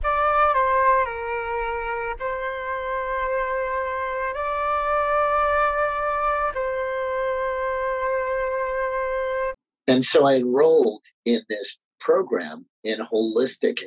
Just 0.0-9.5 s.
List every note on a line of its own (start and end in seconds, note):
0.03 0.54 D5
0.54 1.05 C5
1.05 2.14 A#4
2.19 4.33 C5
4.33 6.52 D5
6.54 9.54 C5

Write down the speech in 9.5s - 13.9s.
And so I enrolled in this program in holistic